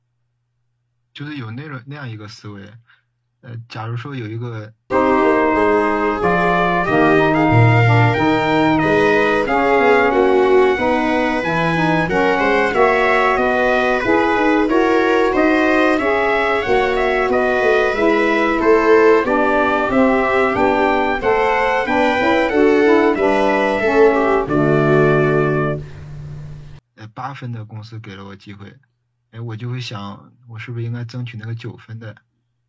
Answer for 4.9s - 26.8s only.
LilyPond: <<
  \new Staff \with { instrumentName = "trumpet" } { \time 4/4 \tempo 4 = 92 c''2 d''4 dis''8. f''16~ | f''4 g''4 dis''4 f''4 | fis''2 gis''4 fis''4 | e''4 dis''4 b'4 cis''4 |
dis''4 e''4 fis''8 e''8 dis''4 | e''4 c''4 d''4 e''4 | g''4 fis''4 g''4 fis''4 | e''2 d''2 | }
  \new Staff \with { instrumentName = "viola" } { \time 4/4 g'4 gis'2 g'8. gis'16 | ais'2 b'4 gis'4 | fis'4 b'2 ais'8 c''8 | cis''4 b'2 ais'4 |
c''4 cis''2 b'4~ | b'4 a'4 g'2~ | g'4 c''4 b'4 a'4 | b'4 a'8 g'8 fis'2 | }
  \new Staff \with { instrumentName = "saxophone" } { \time 4/4 dis'2 f'4 ais8 dis'8~ | dis'8 d'8 dis'2 cis'4~ | cis'4 dis'4 e'8 dis'8 cis'4 | fis'2 gis'4 fis'4~ |
fis'4 gis'4 fis'2 | e'2 d'4 c'4 | d'4 a'4 d'8 e'8 fis'8 e'8 | d'4 cis'4 a2 | }
  \new Staff \with { instrumentName = "tuba" } { \time 4/4 c'8 ais8 gis4 f4 dis4 | ais,4 dis4 gis4 cis'8 b8 | ais4 b4 e4 fis8 gis8 | ais4 b4 e'8 dis'8 e'4 |
dis'4 cis'4 ais4 b8 a8 | gis4 a4 b4 c'4 | b4 a4 b8 cis'8 d'4 | g4 a4 d2 | }
>>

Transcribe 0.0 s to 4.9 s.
就是有那种那样一个思维，呃，假如说有一个